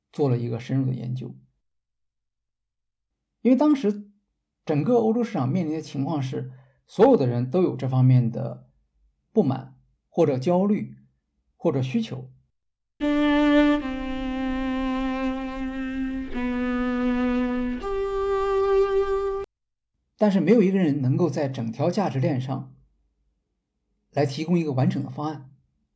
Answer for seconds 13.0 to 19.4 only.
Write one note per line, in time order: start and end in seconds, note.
13.00 13.80 D4
13.80 16.30 C4
16.33 17.79 B3
17.81 19.44 G4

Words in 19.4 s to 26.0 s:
但是没有一个人能够在整条价值链上来提供一个完整的方案。